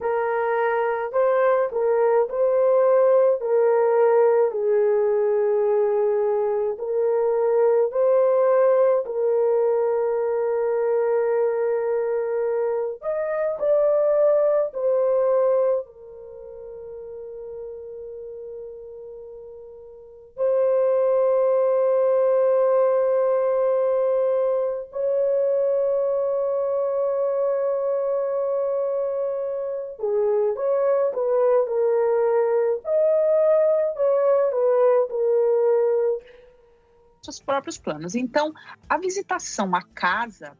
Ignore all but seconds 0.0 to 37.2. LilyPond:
\new Staff \with { instrumentName = "horn" } { \time 4/4 \tempo 4 = 53 ais'4 c''8 ais'8 c''4 ais'4 | gis'2 ais'4 c''4 | ais'2.~ ais'8 dis''8 | d''4 c''4 ais'2~ |
ais'2 c''2~ | c''2 cis''2~ | cis''2~ cis''8 gis'8 cis''8 b'8 | ais'4 dis''4 cis''8 b'8 ais'4 | }